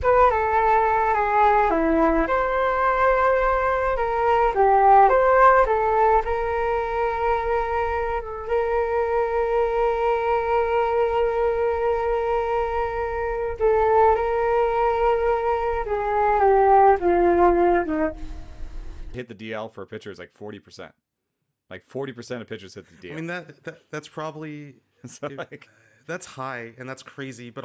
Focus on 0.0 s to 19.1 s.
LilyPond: \new Staff \with { instrumentName = "flute" } { \time 4/4 \tempo 4 = 106 b'8 a'4. gis'4 e'4 | c''2. ais'4 | g'4 c''4 a'4 ais'4~ | ais'2~ ais'8 a'8 ais'4~ |
ais'1~ | ais'1 | a'4 ais'2. | gis'4 g'4 f'4. dis'8 | }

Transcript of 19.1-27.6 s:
hit the DL for a pitcher is like forty percent. Like forty percent of pitchers hit the DL. I mean that, that that's probably so like, that's high and that's crazy, but